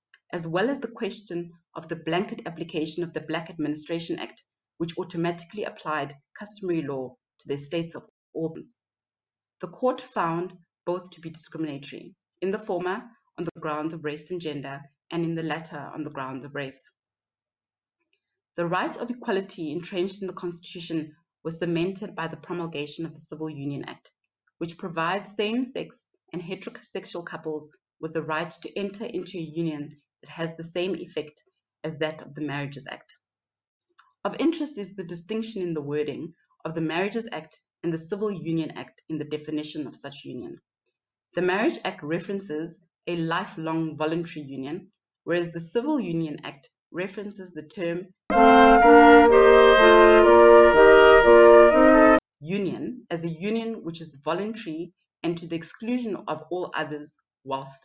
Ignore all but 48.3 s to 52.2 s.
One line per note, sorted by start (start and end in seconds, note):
48.30 48.81 A3
48.30 48.81 C4
48.30 48.78 C5
48.30 49.27 F5
48.80 49.76 A#3
48.80 49.28 D4
48.80 49.28 A#4
49.28 49.77 G4
49.28 50.22 C5
49.28 50.24 D#5
49.76 50.24 A3
49.76 50.74 F4
50.22 50.72 A#3
50.22 51.91 A#4
50.22 50.73 D5
50.72 51.21 D#3
50.72 51.22 G4
50.72 51.22 D#5
51.22 51.72 A#3
51.22 51.70 F4
51.22 51.70 D5
51.70 52.19 C4
51.70 52.18 D#4
51.70 52.18 D#5
51.93 52.17 A4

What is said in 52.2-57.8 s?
union as a union which is voluntary and to the exclusion of all others whilst